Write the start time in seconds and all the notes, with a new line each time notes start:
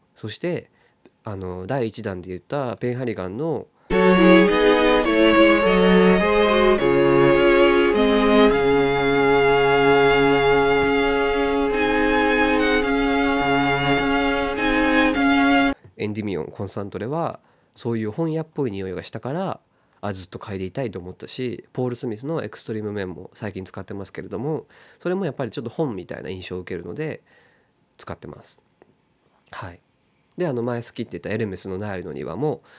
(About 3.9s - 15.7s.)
3.90 F#3 F#4 A4 C#5
4.17 E4 G#4
4.45 B3 D#4 D#5
5.03 A3 E4 C#5
5.36 G#3
5.61 F#3 A4 D#5
6.18 G#3 G#4 C5
6.49 F#4
6.78 C#3 F4 G#4 C#5
7.35 C#4
7.93 G#3 C4 D#5
8.51 C#3 C#4 F5
10.83 C#4
11.70 C4 D#4 G#5
12.59 F#5
12.81 C#4 F5
13.40 C#3
13.99 C#4
14.56 C4 D#4 G#5
15.13 C#4 F5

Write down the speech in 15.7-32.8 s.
エンディミオンコンサントレはそういう本屋っぽい匂いがしたからあずっと嗅いでいたいと思ったしポール・スミスのエクストリームメンも最近使ってますけれどもそれもやっぱりちょっと本みたいな印象を受けるので使ってます。はい。であの前好きって言ったエルメスのナイルの庭も